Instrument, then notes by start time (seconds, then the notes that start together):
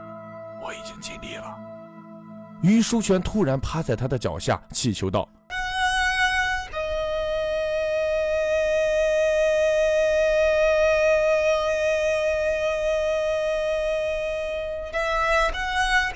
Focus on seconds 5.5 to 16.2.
violin
5.50 F#5
6.72 D#5
14.92 E5
15.53 F#5